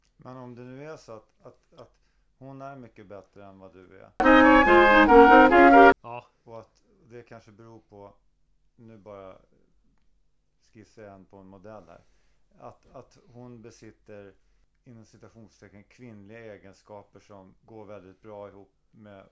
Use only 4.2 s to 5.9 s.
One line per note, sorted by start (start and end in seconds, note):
4.20 4.63 C4
4.20 4.62 D#4
4.20 4.43 D#5
4.20 5.05 G#5
4.43 4.64 C#5
4.65 5.08 G#3
4.65 4.86 F4
4.65 5.07 C5
4.91 5.08 D#4
5.05 5.29 A#3
5.05 5.27 C#4
5.05 5.49 A#4
5.05 5.47 F#5
5.27 5.50 C4
5.27 5.48 D#4
5.49 5.92 C#4
5.49 5.70 F4
5.49 5.70 G#4
5.49 5.92 F5
5.71 5.92 G4
5.71 5.92 A#4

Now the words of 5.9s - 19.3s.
Ja, Och att det kanske beror på, nu bara skissar jag en på en modell här. Att, att hon besitter inom citationstecken kvinnliga egenskaper som går väldigt bra ihop med